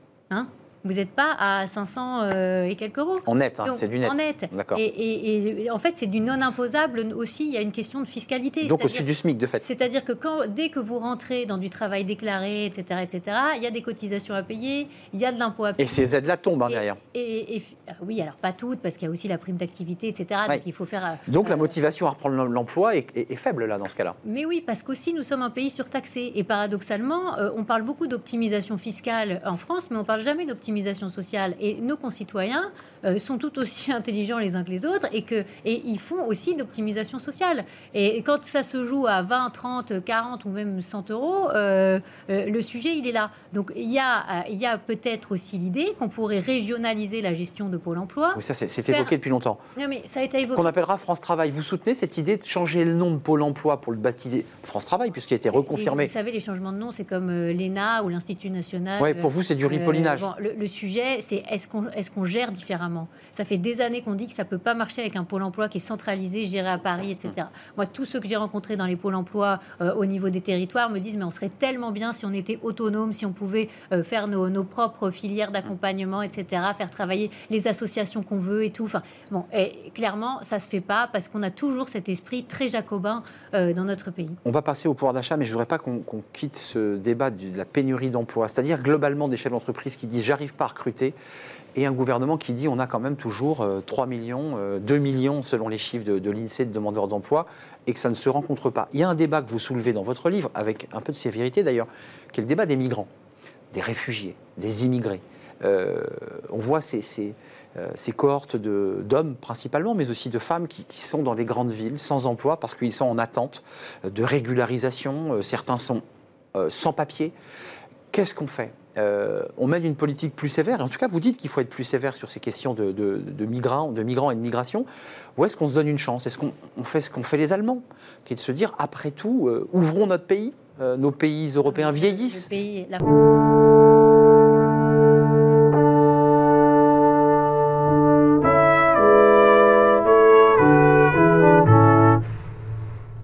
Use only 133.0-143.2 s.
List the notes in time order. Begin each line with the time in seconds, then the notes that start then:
133.00 D3 A3 A4 F#5
135.74 D4
137.87 D4
138.41 C#4 E4 E5
138.94 G#3 B4 D5
140.04 A3 A4 C#5
140.56 D3 F#4 B4
141.13 E3 E4 G#4
141.40 D4
141.65 A2 C#4 E4 A4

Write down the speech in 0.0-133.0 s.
Hein? Vous n'êtes pas à 500 euh, et quelques euros. En net, hein, c'est du net. En net. D'accord. Et, en fait, c'est du non imposable aussi. Il y a une question de fiscalité. Donc au-dessus du SMIC, de fait. C'est-à-dire que quand, dès que vous rentrez dans du travail déclaré, etc., etc., il y a des cotisations à payer, il y a de l'impôt à payer. Et ces aides-là tombent hein, derrière. Et, ah oui, alors pas toutes, parce qu'il y a aussi la prime d'activité, etc. Donc il faut faire. Euh, donc la motivation à reprendre l'emploi est, faible là dans ce cas-là. Mais oui, parce qu'aussi nous sommes un pays surtaxé. Et paradoxalement, euh, on parle beaucoup d'optimisation fiscale en France, mais on parle jamais d'optimisation sociale. Et nos concitoyens euh, sont tout aussi intelligents les uns que les autres et, que, et ils font aussi d'optimisation sociale. Et quand ça se joue à 20, 30, 40 ou même 100 euros, euh, euh, le sujet, il est là. Donc il y a, il y a peut-être aussi l'idée qu'on pourrait régionaliser la gestion de Pôle emploi. Oui, ça, c'est évoqué depuis longtemps. Non, mais ça a été évoqué. Qu'on appellera France Travail. Vous soutenez cette idée de changer le nom de Pôle emploi pour le baptiser France Travail, puisqu'il a été reconfirmé Vous savez, les changements de nom, c'est comme l'ENA ou l'Institut national. Oui, pour vous, c'est du ripollinage. le, le, sujet, c'est est-ce qu'on est qu'on gère différemment? Ça fait des années qu'on dit que ça ne peut pas marcher avec un pôle emploi qui est centralisé, géré à Paris, etc. Moi, tous ceux que j'ai rencontrés dans les pôles emploi euh, au niveau des territoires me disent mais on serait tellement bien si on était autonome, si on pouvait euh, faire nos, propres filières d'accompagnement, etc., faire travailler les associations qu'on veut et tout. Enfin, bon, et clairement, ça se fait pas parce qu'on a toujours cet esprit très jacobin euh, dans notre pays. On va passer au pouvoir d'achat, mais je voudrais pas qu'on quitte ce débat de la pénurie d'emploi. C'est-à-dire globalement des chefs d'entreprise qui disent j'arrive n'arrive pas recruter et un gouvernement qui dit on a quand même toujours 3 millions, 2 millions selon les chiffres de, l'INSEE de demandeurs d'emploi et que ça ne se rencontre pas. Il y a un débat que vous soulevez dans votre livre, avec un peu de sévérité d'ailleurs, qui est le débat des migrants, des réfugiés, des immigrés. on voit ces, ces, ces cohortes d'hommes principalement, mais aussi de femmes qui, qui, sont dans les grandes villes sans emploi parce qu'ils sont en attente de régularisation. Certains sont sans papier. Qu'est-ce qu'on fait euh, on mène une politique plus sévère, et en tout cas vous dites qu'il faut être plus sévère sur ces questions de, migrants, de migrants et de migration, ou est-ce qu'on se donne une chance? Est-ce qu'on fait ce qu'ont fait les Allemands, qui est de se dire, après tout, euh, ouvrons notre pays, euh, nos pays européens vieillissent. La